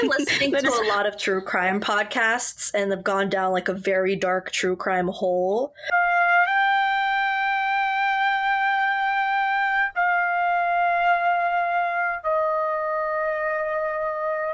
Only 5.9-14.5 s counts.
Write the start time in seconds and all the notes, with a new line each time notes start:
5.90 F5
6.46 G5
9.95 F5
12.23 D#5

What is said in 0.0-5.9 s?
been listening to a lot of true crime podcasts and have gone down like a very dark true crime hole.